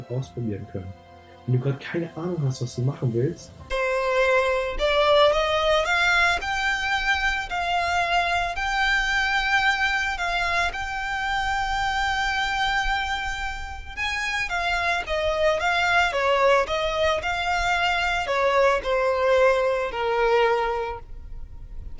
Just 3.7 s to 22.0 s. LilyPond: \new Staff \with { instrumentName = "violin" } { \time 4/4 \tempo 4 = 111 c''2 d''4 dis''4 | f''4 g''2 f''4~ | f''4 g''2. | f''4 g''2.~ |
g''2. gis''4 | f''4 dis''4 f''4 cis''4 | dis''4 f''2 cis''4 | c''2 ais'2 | }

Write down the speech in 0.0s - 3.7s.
und ausprobieren können. Wenn du gerade keine Ahnung hast, was du machen willst,